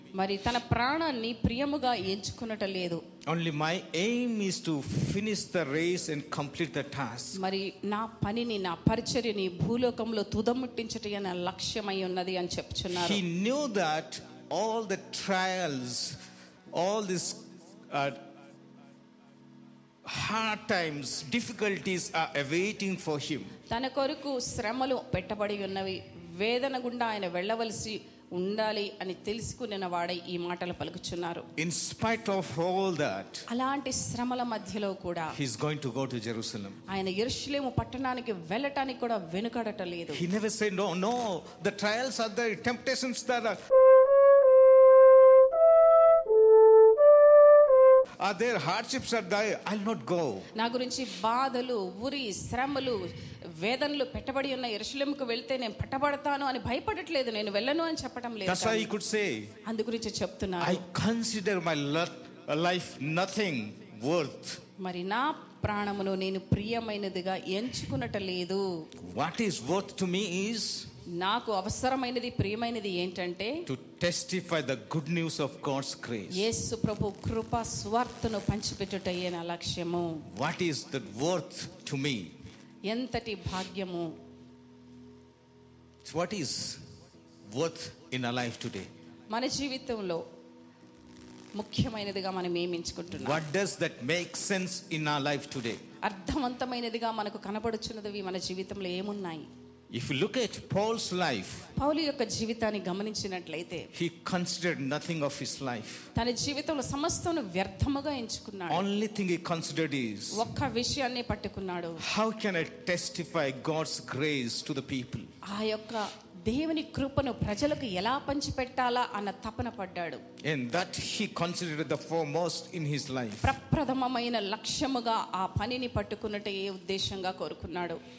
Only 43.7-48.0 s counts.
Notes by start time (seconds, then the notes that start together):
43.70 C5
44.05 C#5
44.42 C5
45.51 E5
46.26 A4
46.97 D5
47.67 C5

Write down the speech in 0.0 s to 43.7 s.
మరి తన ప్రాణాన్ని ప్రియముగా ఎంచుకునట లేదు Only my aim is to finish the race and complete the task. మరి నా పనిని నా పరిచర్యని భూలోకంలో తుదముట్టించట నా లక్ష్యమై ఉన్నది అని చెప్తున్నారు He knew that all the trials, all these hard times difficulties are awaiting for him తన కొరకు శ్రమలు పెట్టబడి ఉన్నవి వేదన గుండా ఆయన వెళ్ళవలసి ఉండాలి అని తెలుసుకునే వాడే ఈ మాటలు పలుకుచున్నారు. In spite of all that అలాంటి శ్రమల మధ్యలో కూడా he is going to go to Jerusalem ఆయన యెరూషలేము పట్టణానికి వెళ్ళటానికి కూడా వెనుకడటలేదు. He never say no no the trials are the temptations that